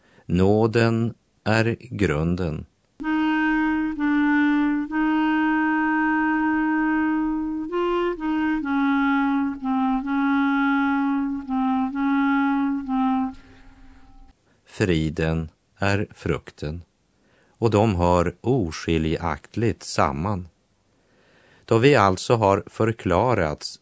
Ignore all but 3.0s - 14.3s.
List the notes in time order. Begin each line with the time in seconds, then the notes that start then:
3.00 D#4
3.96 D4
4.87 D#4
7.68 F4
8.16 D#4
8.61 C#4
9.61 C4
10.02 C#4
11.45 C4
11.91 C#4
12.84 C4